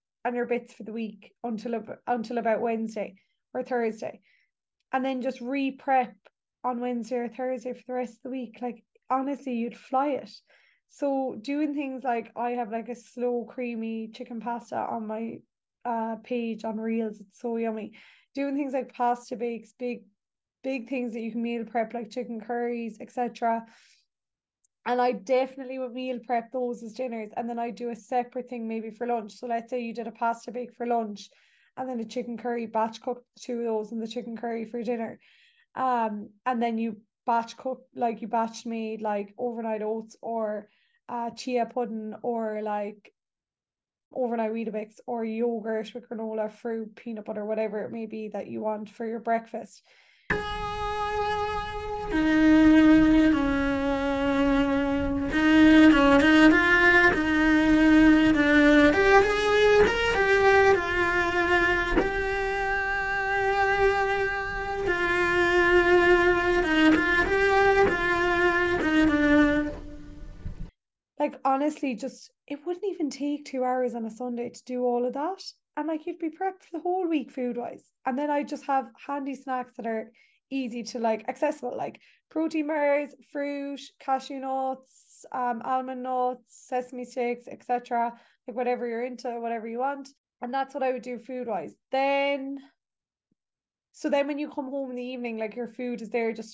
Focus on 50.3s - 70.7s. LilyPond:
\new Staff \with { instrumentName = "cello" } { \time 4/4 \tempo 4 = 99 gis'2. dis'4~ | dis'4 cis'2.~ | cis'16 dis'4 cis'8 dis'8 f'4 dis'8.~ | dis'4~ dis'16 d'4 g'8 gis'4 ais'16~ |
ais'16 g'4 f'2 g'8.~ | g'1 | f'2. dis'8 f'8 | g'4 f'4. dis'8 d'4 | }